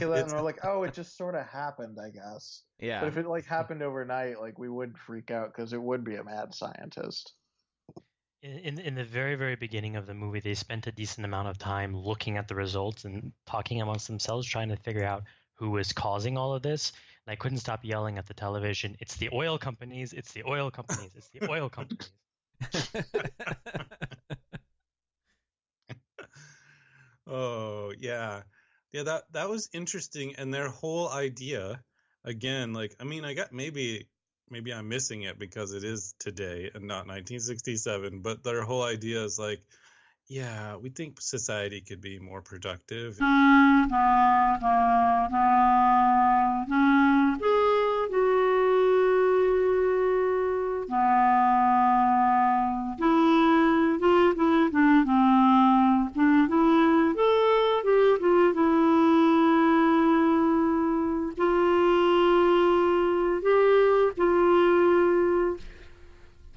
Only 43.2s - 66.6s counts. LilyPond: \new Staff \with { instrumentName = "clarinet" } { \time 4/4 \tempo 4 = 86 cis'4 b4 ais4 b4~ | b4 cis'4 gis'4 fis'4~ | fis'2. b4~ | b2 e'4. f'8 |
e'8 d'8 c'4. d'8 e'4 | a'4 g'8 f'8 e'2~ | e'2 f'2~ | f'4 g'4 f'2 | }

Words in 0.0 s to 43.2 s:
at that It's- and we're like, oh, it just sort of happened, I guess. Yeah. But if it like happened overnight, like we would freak out because it would be a mad scientist. In, in in the very very beginning of the movie, they spent a decent amount of time looking at the results and talking amongst themselves, trying to figure out who was causing all of this. And I couldn't stop yelling at the television, "It's the oil companies! It's the oil companies! It's the oil companies!" Oh yeah, yeah. That that was interesting, and their whole idea, again, like I mean, I got maybe maybe I'm missing it because it is today and not 1967. But their whole idea is like, yeah, we think society could be more productive